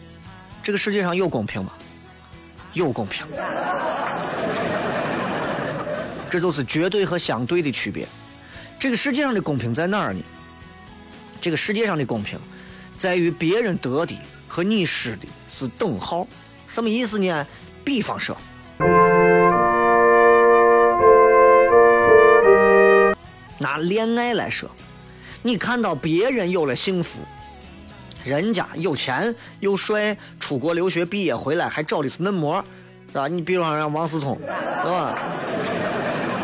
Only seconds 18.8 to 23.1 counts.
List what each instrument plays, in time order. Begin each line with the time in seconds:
18.80 tuba F3, trombone F4, horn A4, trumpet C5
19.51 tuba A#3, horn A#4, trumpet D5
20.99 tuba A3, trumpet C5, horn C5
21.69 tuba A#3, horn A#4, trumpet D5
22.07 tuba A3
22.42 tuba G3, trombone G4, trumpet D#5